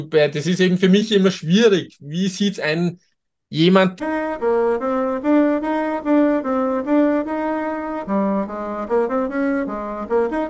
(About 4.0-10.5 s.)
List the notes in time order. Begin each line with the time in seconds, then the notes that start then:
4.00 D#4
4.39 A#3
4.79 C4
5.23 D4
5.61 D#4
6.04 D4
6.43 C4
6.85 D4
7.25 D#4
8.06 G3
8.46 G#3
8.88 A#3
9.08 C4
9.28 C#4
9.66 G#3
10.09 A#3
10.30 D#4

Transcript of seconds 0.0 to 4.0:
das ist eben für mich immer schwierig. Wie sieht ein jemand,